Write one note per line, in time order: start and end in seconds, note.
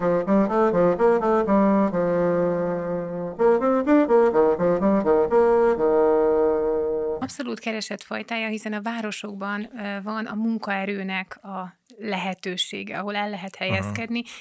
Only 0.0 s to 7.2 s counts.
0.00 0.24 F3
0.26 0.48 G3
0.48 0.72 A3
0.72 0.96 F3
0.98 1.20 A#3
1.20 1.44 A3
1.46 1.91 G3
1.91 3.35 F3
3.37 3.59 A#3
3.59 3.83 C4
3.85 4.07 D4
4.07 4.31 A#3
4.32 4.56 D#3
4.58 4.80 F3
4.80 5.03 G3
5.03 5.27 D#3
5.29 5.76 A#3
5.76 7.20 D#3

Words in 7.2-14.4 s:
Abszolút keresetfajtája, hiszen a városokban van a munkaerőnek a lehetősége, ahol el lehet helyezkedni, uh-huh.